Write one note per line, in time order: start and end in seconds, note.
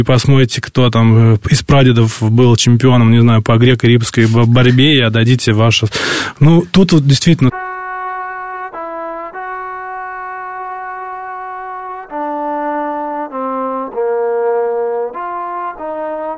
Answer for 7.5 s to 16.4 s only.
7.51 8.72 F#4
8.72 9.33 E4
9.33 12.09 F#4
12.09 13.30 D4
13.30 13.91 C4
13.93 15.13 A#3
15.13 15.75 F4
15.78 16.38 D#4